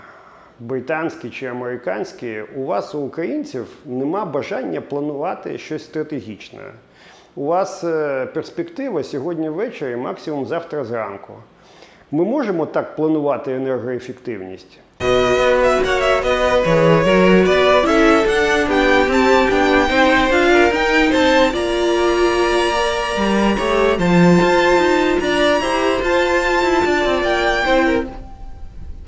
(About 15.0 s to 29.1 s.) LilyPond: <<
  \new Staff \with { instrumentName = "violin" } { \time 4/4 \tempo 4 = 147 dis''4. e''8 fis''8 e''8 dis''4 | cis''2 d''4 e''4 | fis''4 g''4 a''4 g''4~ | g''4 f''4 g''4 a''4 |
ais''1~ | ais''2 a''2~ | a''4 ais''2 a''4~ | a''2 g''2 | }
  \new Staff \with { instrumentName = "violin" } { \time 4/4 b'2 cis''4 b'4~ | b'4 ais'4 b'4 a'4~ | a'4 g'2. | c''4. ais'4. c''4 |
d''1~ | d''4 cis''4 c''2~ | c''4 d''4 c''2~ | c''4 d''2 c''8 ais'8 | }
  \new Staff \with { instrumentName = "viola" } { \time 4/4 fis'1 | gis'4 fis'2 e'4 | d'2 c'4 d'4 | dis'4 f'4 dis'2 |
f'2. ais'4~ | ais'4 g'4 f'2~ | f'2 g'4 f'4~ | f'2. e'4 | }
  \new Staff \with { instrumentName = "cello" } { \time 4/4 b,4 b4 ais4 b4 | e4 fis4 b4 cis'4 | d'4 b4 c'4 b4 | c'4 d'4 dis'4 c'4 |
ais1 | g4 a4 f4 f'4 | dis'4 d'4 e'4 f'4~ | f'8 e'8 d'8 c'8 ais4 c'4 | }
>>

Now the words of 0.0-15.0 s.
британські чи американські, у вас, у українців, нема бажання планувати щось стратегічне. У вас е, перспектива сьогодні ввечері, максимум завтра зранку. Ми можемо так планувати енергоефективність.